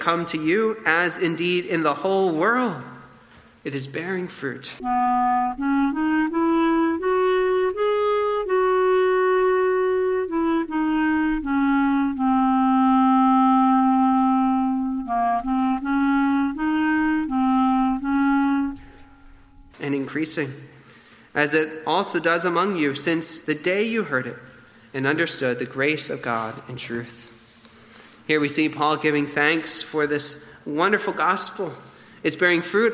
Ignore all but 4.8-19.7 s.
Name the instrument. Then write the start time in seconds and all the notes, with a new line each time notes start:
clarinet
4.80 B3
5.57 C#4
5.92 D#4
6.30 E4
6.99 F#4
7.73 G#4
8.45 F#4
10.27 E4
10.68 D#4
11.42 C#4
12.14 C4
15.05 A#3
15.42 C4
15.81 C#4
16.54 D#4
17.27 C4
17.99 C#4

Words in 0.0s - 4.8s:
come to you as indeed in the whole world. It is bearing fruit